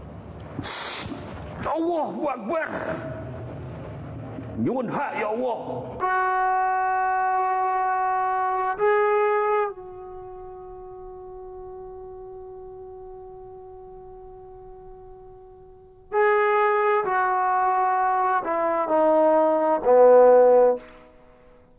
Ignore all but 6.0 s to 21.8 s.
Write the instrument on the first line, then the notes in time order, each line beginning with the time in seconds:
trombone
6.00 F#4
8.77 G#4
9.69 F#4
16.12 G#4
17.04 F#4
18.44 E4
18.88 D#4
19.84 B3